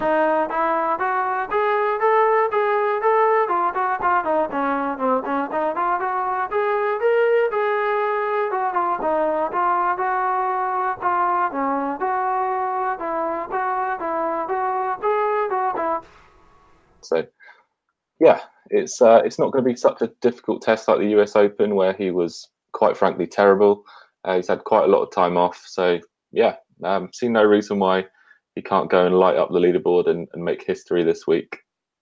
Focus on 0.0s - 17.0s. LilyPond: \new Staff \with { instrumentName = "trombone" } { \time 4/4 \tempo 4 = 120 dis'4 e'4 fis'4 gis'4 | a'4 gis'4 a'4 f'8 fis'8 | f'8 dis'8 cis'4 c'8 cis'8 dis'8 f'8 | fis'4 gis'4 ais'4 gis'4~ |
gis'4 fis'8 f'8 dis'4 f'4 | fis'2 f'4 cis'4 | fis'2 e'4 fis'4 | e'4 fis'4 gis'4 fis'8 e'8 | }